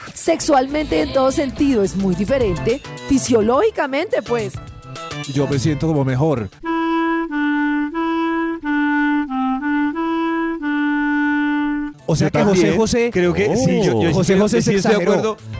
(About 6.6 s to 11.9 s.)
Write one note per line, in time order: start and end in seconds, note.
6.63 7.28 E4
7.28 7.91 D4
7.91 8.58 E4
8.62 9.27 D4
9.27 9.59 C4
9.59 9.92 D4
9.92 10.58 E4
10.58 11.92 D4